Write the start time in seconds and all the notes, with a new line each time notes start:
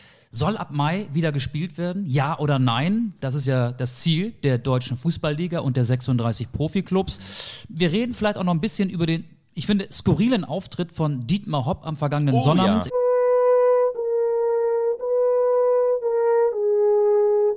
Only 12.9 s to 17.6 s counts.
12.90 B4
13.95 A#4
14.99 B4
16.01 A#4
16.52 G#4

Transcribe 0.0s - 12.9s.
Soll ab Mai wieder gespielt werden? Ja oder nein? Das ist ja das Ziel der deutschen Fußballliga und der 36 Profiklubs. Wir reden vielleicht auch noch ein bisschen über den ich finde, skurrilen Auftritt von Dietmar Hopp am vergangenen Oh, Sonnabend ja.